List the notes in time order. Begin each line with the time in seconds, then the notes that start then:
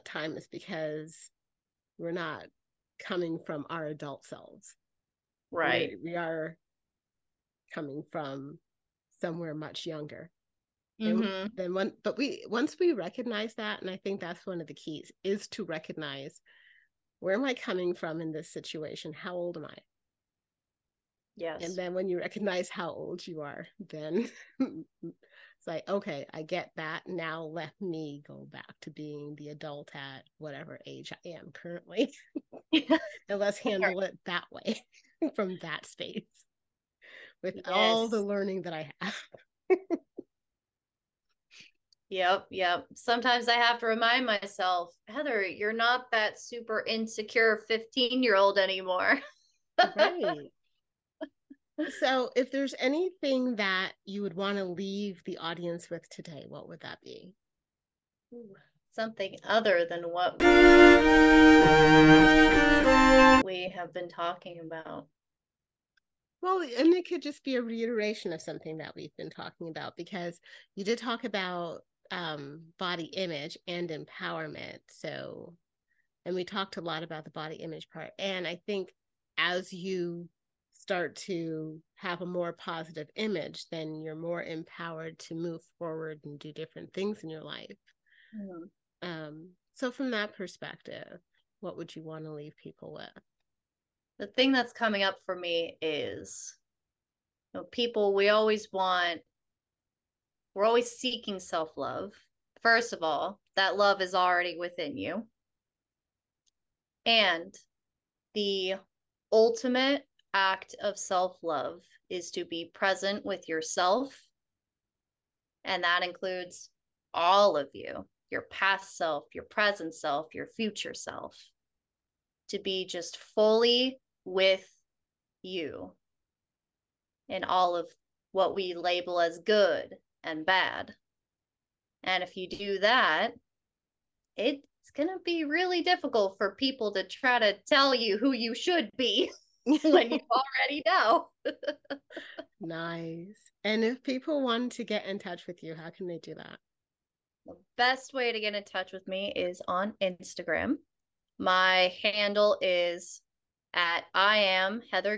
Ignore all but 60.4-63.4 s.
60.40 D4 F4 A#4 F5
61.00 D#4 G5
61.64 D#3
62.22 D#4
62.54 D4
62.83 C4 C5 A5